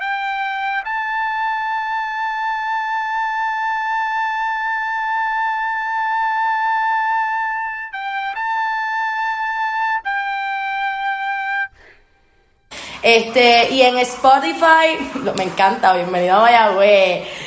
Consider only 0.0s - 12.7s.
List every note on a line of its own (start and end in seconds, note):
0.00 0.83 G5
0.84 7.92 A5
7.92 8.34 G5
8.35 10.02 A5
10.04 11.70 G5